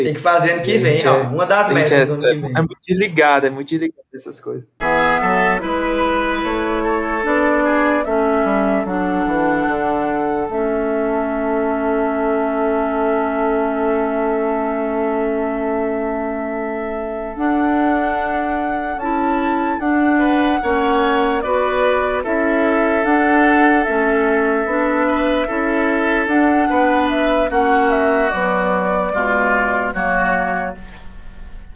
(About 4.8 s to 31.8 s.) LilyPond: <<
  \new Staff \with { instrumentName = "flute" } { \time 4/4 \tempo 4 = 74 e''4 b'4 cis''4 d''4 | e''4 fis''2 e''4~ | e''1~ | e''2.~ e''8 fis''8~ |
fis''4. a''4 fis''4.~ | fis''8 d''4 e''4 fis''4 e''8~ | e''2~ e''8 fis''4 e''8 | fis''8 e''8 d''2 cis''4 | }
  \new Staff \with { instrumentName = "oboe" } { \time 4/4 gis'8 a'8 b'4. a'4 gis'8 | a'1~ | a'1~ | a'1~ |
a'2. b'8 cis''8~ | cis''8 b'4 a'2~ a'8~ | a'4 b'8 a'4. b'4 | fis'2 f'4 fis'4 | }
  \new Staff \with { instrumentName = "clarinet" } { \time 4/4 b4 e'2 d'4 | cis'4 d'2 cis'4~ | cis'1~ | cis'2.~ cis'8 d'8~ |
d'4. e'4 d'4 cis'8~ | cis'8 fis'4 e'4 d'4 cis'8~ | cis'8 d'4 e'4 d'4. | cis'4 fis4 gis4 ais4 | }
  \new Staff \with { instrumentName = "bassoon" } { \time 4/4 e8 fis8 gis4 a4 b4 | a8 g8 fis8 e8 d4 a4~ | a1~ | a2.~ a8 d'8~ |
d'4. cis'4 d'4 ais8~ | ais8 b4 cis'4 d'4 a8~ | a8 b4 cis'4 d'8 b4 | ais4 b4 b,4 fis4 | }
>>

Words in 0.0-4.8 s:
tem que fazer ano que vem, Raul. é- Uma das metas é, do ano que vem. é muito desligado, é muito desligado essas coisas.